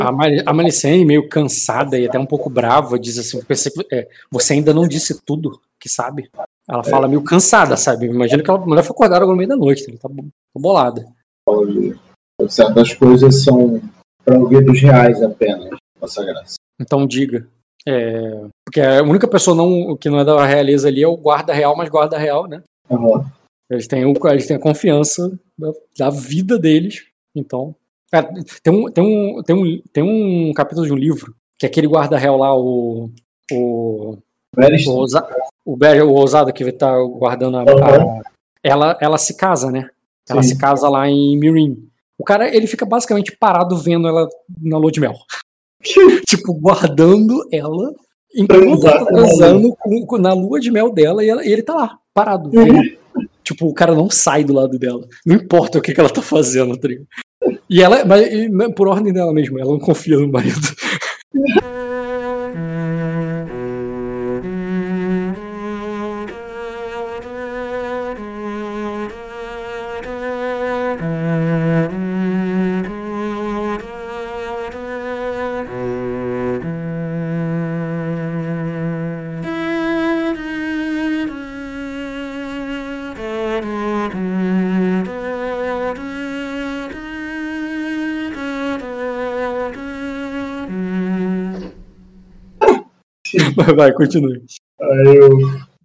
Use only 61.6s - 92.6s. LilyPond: \new Staff \with { instrumentName = "cello" } { \time 4/4 \tempo 4 = 64 b4 e4 b,4 fis4 | gis4 ais4 b4 gis4 | ais4 b4 e4 fis4 | gis4 ais4 b4 b,4 |
e2. e'4 | dis'4 cis'2 a8 gis8 | fis4 b4 cis'4 dis'4~ | dis'8 cis'8 b4 cis'4 fis4 | }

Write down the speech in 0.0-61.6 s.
A, Mar a Malicene, meio cansada e até um pouco brava, diz assim: é, Você ainda não disse tudo. Que sabe. Ela fala meio cansada, sabe? Imagina que a mulher foi acordada no meio da noite, tá, tá bolada. Certas coisas são para ouvidos reais apenas, Vossa Graça. Então diga. É, porque a única pessoa não, que não é da realeza ali é o guarda real, mas guarda real, né? Uhum. Eles, têm, eles têm a confiança da, da vida deles. Então. Cara, tem, um, tem, um, tem, um, tem um capítulo de um livro que é aquele guarda real lá, o. O. O, ousa, o, o ousado que tá guardando a, a, ela, ela se casa, né? Ela Sim. se casa lá em Mirim. O cara, ele fica basicamente parado vendo ela na lua de mel. tipo, guardando ela enquanto ela tá transando na lua de mel dela e, ela, e ele tá lá, parado. tipo, o cara não sai do lado dela. Não importa o que, que ela tá fazendo, tá E ela, mas, por ordem dela mesmo, ela não confia no marido.